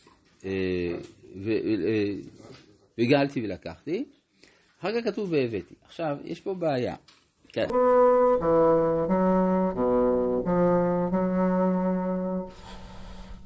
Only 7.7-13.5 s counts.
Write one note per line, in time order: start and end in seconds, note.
7.70 8.37 B3
8.40 9.07 E3
9.07 9.74 F#3
9.74 10.41 B2
10.45 11.10 F3
11.10 12.45 F#3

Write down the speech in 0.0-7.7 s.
אה, אה, וגאלתי ולקחתי. אחר כך כתוב והבאתי. עכשיו, יש פה בעיה. כן,